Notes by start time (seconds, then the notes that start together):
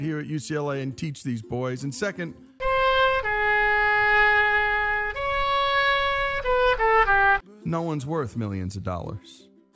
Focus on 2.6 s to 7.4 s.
2.60 C5
3.23 G#4
5.14 C#5
6.44 B4
6.78 A4
7.06 G4